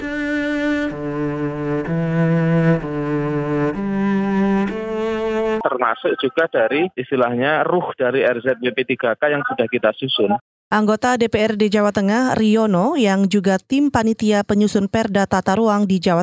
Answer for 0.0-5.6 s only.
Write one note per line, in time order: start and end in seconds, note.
0.00 0.91 D4
0.91 1.84 D3
1.87 2.80 E3
2.81 3.74 D3
3.74 4.67 G3
4.69 5.61 A3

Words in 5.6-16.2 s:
termasuk juga dari istilahnya ruh dari RZBP 3K yang sudah kita susun. Anggota DPRD Jawa Tengah Riono yang juga tim panitia penyusun Perda Tata Ruang di Jawa